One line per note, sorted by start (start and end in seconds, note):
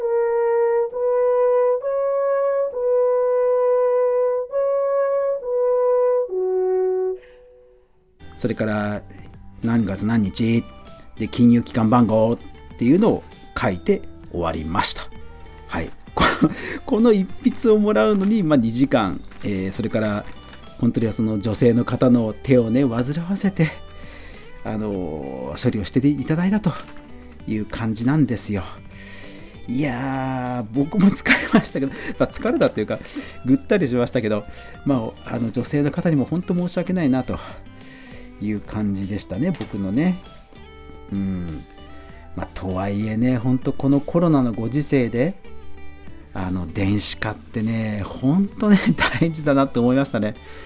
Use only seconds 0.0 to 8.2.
0.00 0.90 A#4
0.92 1.81 B4
1.81 2.71 C#5
2.72 4.50 B4
4.50 5.39 C#5
5.42 6.28 B4
6.28 7.18 F#4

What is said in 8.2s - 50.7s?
それから何月何日で金融機関番号っていうのを書いて終わりました。はい。この一筆をもらうのに、まあ、2時間、えー、それから 本当にはその女性の方の手をね煩わせてあの処理をしていただいたと。いう感じなんですよ。いやー、僕も疲れましたけど、まあ、疲れたっていうか、ぐったりしましたけど、まあ、あの女性の方にも本当申し訳ないなという感じでしたね、僕のね。うん。まあ、とはいえね、本当このコロナのご時世で、あの電子化ってね、本当ね、大事だなって思いましたね。